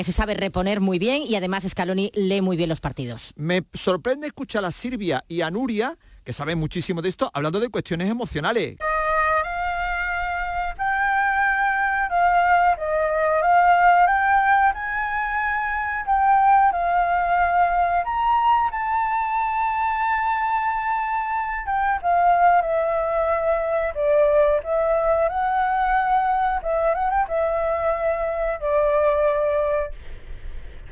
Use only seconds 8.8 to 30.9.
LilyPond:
\new Staff \with { instrumentName = "flute" } { \time 4/4 \tempo 4 = 91 dis''4 f''2 g''4~ | g''4 f''4 dis''4 f''4 | g''4 gis''2 g''4 | f''2 ais''4 a''4~ |
a''2.~ a''8 g''8 | f''4 e''2 d''4 | e''4 fis''2 e''8 fis''16 g''16 | e''2 d''2 | }